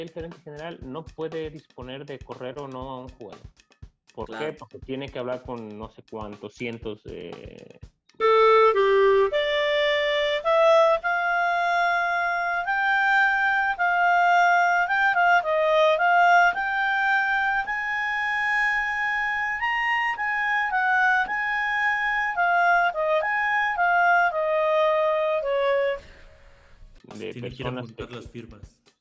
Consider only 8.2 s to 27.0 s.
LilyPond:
\new Staff \with { instrumentName = "clarinet" } { \time 4/4 \tempo 4 = 108 a'4 g'4 d''2 | e''4 f''2. | g''2 f''2 | g''8 f''8 dis''4 f''4 g''4~ |
g''4 gis''2.~ | gis''8 ais''4 gis''4 fis''4 gis''8~ | gis''4. f''4 dis''8 gis''4 | f''4 dis''2 cis''4 | }